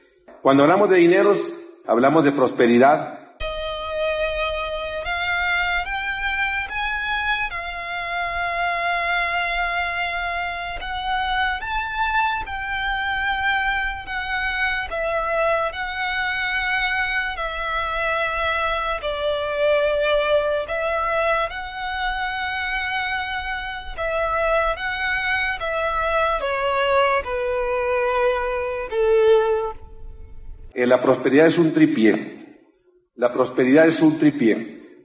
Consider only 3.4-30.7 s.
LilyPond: \new Staff \with { instrumentName = "violin" } { \time 4/4 \tempo 4 = 73 dis''2 f''4 g''4 | gis''4 f''2.~ | f''4 fis''4 a''4 g''4~ | g''4 fis''4 e''4 fis''4~ |
fis''4 e''2 d''4~ | d''4 e''4 fis''2~ | fis''4 e''4 fis''4 e''4 | cis''4 b'2 a'4 | }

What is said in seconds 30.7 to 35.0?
la prosperidad es un tripié. La prosperidad es un tripié.